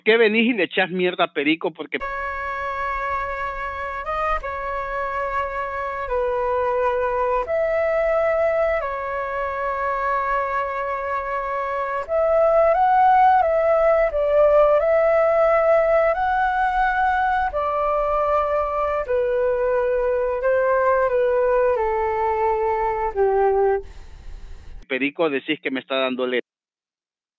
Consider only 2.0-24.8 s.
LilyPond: \new Staff \with { instrumentName = "flute" } { \time 4/4 \tempo 4 = 88 cis''2. dis''8 cis''8~ | cis''2 b'2 | e''2 cis''2~ | cis''2~ cis''8. e''4 fis''16~ |
fis''8. e''4 d''4 e''4~ e''16~ | e''8. fis''2 d''4~ d''16~ | d''4 b'2 c''4 | b'4 a'2 g'4 | }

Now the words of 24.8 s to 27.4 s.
Perico decís que me está dando letra?